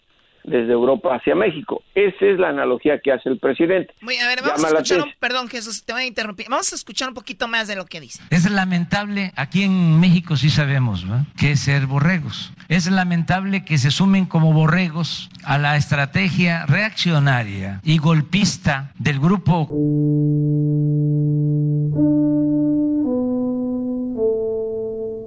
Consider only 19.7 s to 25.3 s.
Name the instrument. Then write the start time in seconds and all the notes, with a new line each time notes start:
tuba
19.70 D3
21.95 D4
23.04 B3
24.15 A3